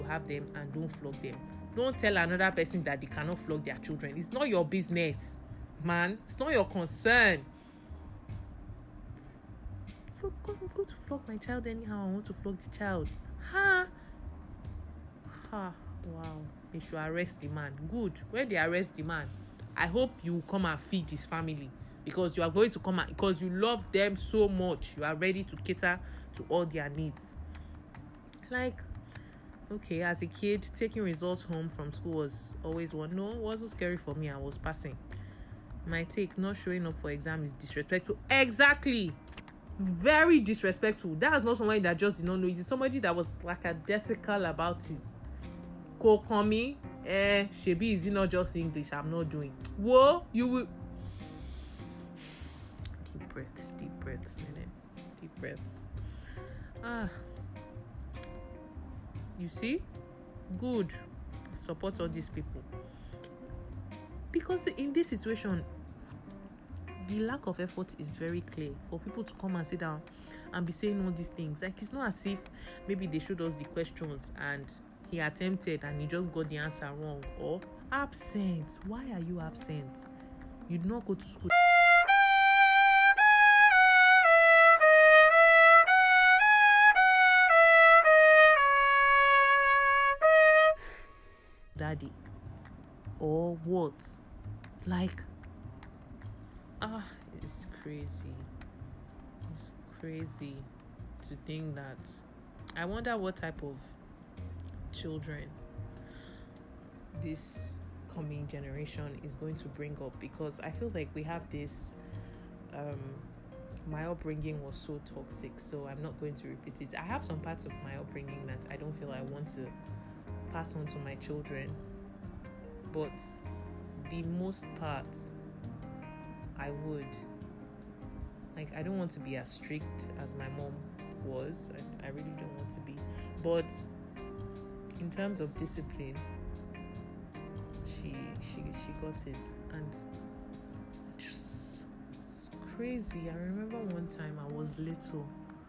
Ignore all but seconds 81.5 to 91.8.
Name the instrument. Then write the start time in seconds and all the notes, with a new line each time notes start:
trumpet
81.50 F5
82.07 G5
83.16 G#5
83.70 F#5
84.23 E5
84.79 D#5
85.30 E5
85.86 F#5
86.39 G#5
86.95 F#5
87.49 E5
88.04 D#5
88.56 C#5
90.21 D#5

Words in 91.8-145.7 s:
that day. Or what? Like ah, it's crazy. It's crazy to think that. I wonder what type of children this coming generation is going to bring up because I feel like we have this. Um, my upbringing was so toxic, so I'm not going to repeat it. I have some parts of my upbringing that I don't feel I want to pass on to my children, but the most part I would. Like, I don't want to be as strict as my mom was. I, I really don't want to be. But in terms of discipline, she she she got it, and just it's crazy. I remember one time I was little,